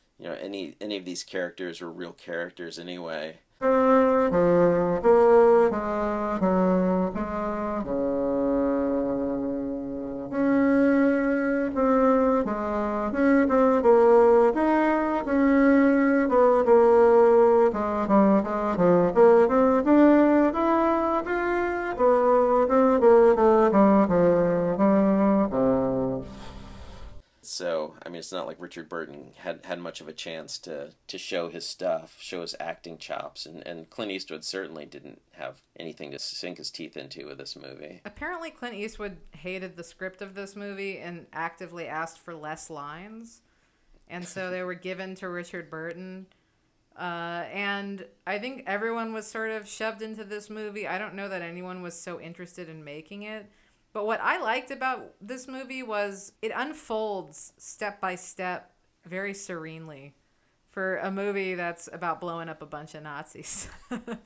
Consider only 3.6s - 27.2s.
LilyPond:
\new Staff \with { instrumentName = "bassoon" } { \time 4/4 \tempo 4 = 85 c'4 f4 ais4 gis4 | fis4 gis4 cis2~ | cis4. cis'2 c'8~ | c'8 gis4 cis'8 c'8 ais4 dis'8~ |
dis'8 cis'4. b8 ais4. | gis8 g8 gis8 f8 ais8 c'8 d'4 | e'4 f'4 b4 c'8 ais8 | a8 g8 f4 g4 c4 | }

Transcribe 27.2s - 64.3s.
So I mean, it's not like Richard Burton had had much of a chance to to show his stuff, show his acting chops, and and Clint Eastwood certainly didn't have anything to sink his teeth into with this movie. Apparently, Clint Eastwood hated the script of this movie and actively asked for less lines, and so they were given to Richard Burton. Uh, and I think everyone was sort of shoved into this movie. I don't know that anyone was so interested in making it but what I liked about this movie was it unfolds step by step very serenely for a movie that's about blowing up a bunch of Nazis.